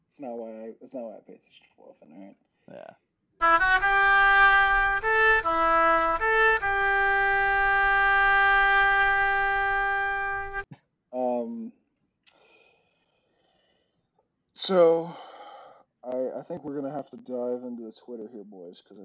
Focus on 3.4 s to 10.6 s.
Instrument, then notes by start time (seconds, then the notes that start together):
oboe
3.41 E4
3.59 F#4
3.80 G4
5.02 A4
5.43 E4
6.19 A4
6.60 G4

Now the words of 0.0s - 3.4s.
It's not why I. It's not why I pay attention to often, all right? Yeah.